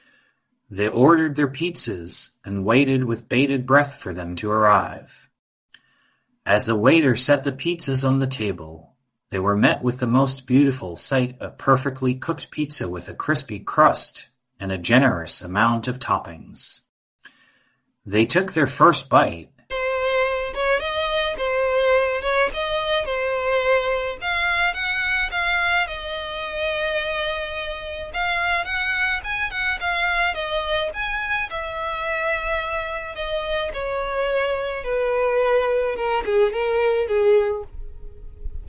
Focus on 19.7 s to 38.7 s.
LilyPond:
\new Staff \with { instrumentName = "violin" } { \time 4/4 \tempo 4 = 107 c''4. cis''8 dis''4 c''4~ | c''8 cis''8 dis''4 c''2 | f''4 fis''4 f''4 dis''4~ | dis''2. f''4 |
fis''4 gis''8 fis''8 f''4 dis''4 | gis''4 e''2. | dis''4 cis''2 b'4~ | b'4 ais'8 gis'8 ais'4 gis'4 | }